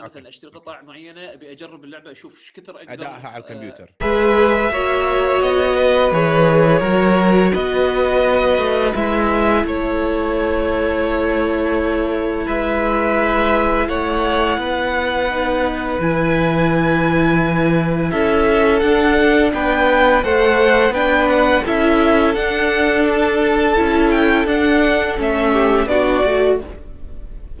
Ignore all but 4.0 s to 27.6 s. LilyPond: <<
  \new Staff \with { instrumentName = "violin" } { \time 4/4 \tempo 4 = 85 e''2 dis''4 cis''4~ | cis''4 dis''2 e''4 | cis''1 | e''2 fis''2~ |
fis''4 gis''2. | e''4 fis''4 g''4 fis''4 | g''8 fis''8 e''4 fis''4 a''4~ | a''8 g''8 fis''4 e''4 d''4 | }
  \new Staff \with { instrumentName = "violin" } { \time 4/4 b'4 cis''4. b'4. | ais'4 b'2. | a'1 | b'2 cis''4 b'4~ |
b'1 | a'2 b'4 c''4 | b'4 a'2.~ | a'2~ a'8 g'8 fis'4 | }
  \new Staff \with { instrumentName = "viola" } { \time 4/4 gis'4 fis'2 gis'4 | fis'2. e'4~ | e'1~ | e'1 |
dis'4 e'2.~ | e'4 d'2 a'4 | d'4 e'4 d'2 | e'4 d'4 cis'4 d'8 fis'8 | }
  \new Staff \with { instrumentName = "cello" } { \time 4/4 gis4 ais4 b4 e4 | fis4 b4. a8 gis4 | a1 | gis2 a4 b4~ |
b4 e2. | cis'4 d'4 b4 a4 | b4 cis'4 d'2 | cis'4 d'4 a4 b8 a8 | }
>>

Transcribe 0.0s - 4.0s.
مثلا أشتري قطع معينة أبي أجرب اللعبة أشوف إيش كثر أقدر أدائها على آه، الكمبيوتر